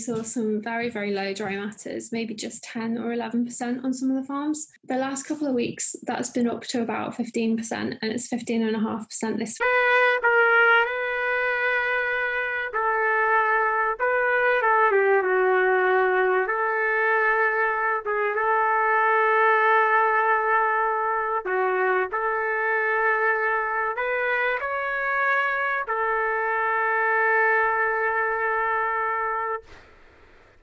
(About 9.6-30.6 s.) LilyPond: \new Staff \with { instrumentName = "trumpet" } { \time 4/4 \tempo 4 = 96 b'4 ais'4 b'2~ | b'4 a'2 b'4 | a'8 g'8 fis'2 a'4~ | a'4. gis'8 a'2~ |
a'2. fis'4 | a'2. b'4 | cis''2 a'2~ | a'1 | }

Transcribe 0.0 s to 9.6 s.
saw some very, very low dry matters, maybe just 10 or 11% on some of the farms. The last couple of weeks, that's been up to about 15%, and it's 15.5% this